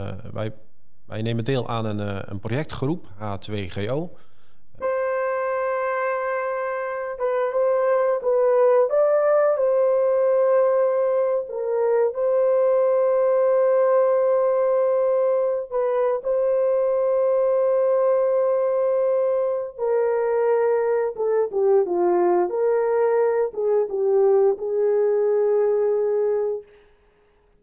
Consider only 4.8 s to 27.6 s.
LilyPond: \new Staff \with { instrumentName = "horn" } { \time 4/4 \tempo 4 = 88 c''2.~ c''8 b'8 | c''4 b'4 d''4 c''4~ | c''4.~ c''16 ais'4 c''4~ c''16~ | c''1 |
b'8. c''2.~ c''16~ | c''2 ais'2 | a'8 g'8 f'4 ais'4. gis'8 | g'4 gis'2. | }